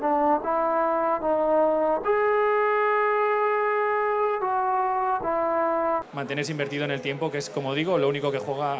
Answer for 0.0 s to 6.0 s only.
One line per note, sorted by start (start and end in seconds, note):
0.00 0.40 D4
0.43 1.20 E4
1.20 2.00 D#4
2.04 4.41 G#4
4.41 5.21 F#4
5.23 6.02 E4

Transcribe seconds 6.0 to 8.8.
mantenerse invertido en el tiempo, que es, como digo, lo único que juega